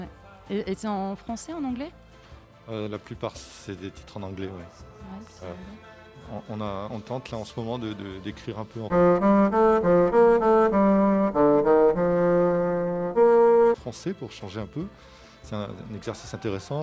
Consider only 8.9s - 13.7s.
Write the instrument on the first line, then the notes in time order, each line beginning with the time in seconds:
bassoon
8.90 F3
9.20 G3
9.50 A3
9.82 F3
10.11 A#3
10.39 A3
10.70 G3
11.33 D3
11.63 D#3
11.94 F3
13.14 A#3